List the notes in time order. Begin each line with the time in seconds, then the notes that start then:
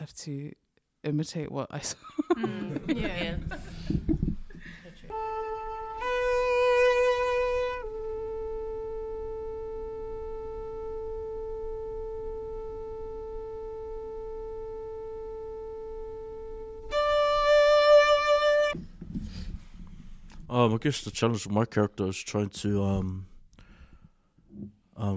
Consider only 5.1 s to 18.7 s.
5.10 A4
6.00 B4
7.81 A4
16.91 D5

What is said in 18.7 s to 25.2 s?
Um, I guess the challenge of my character is trying to um, um,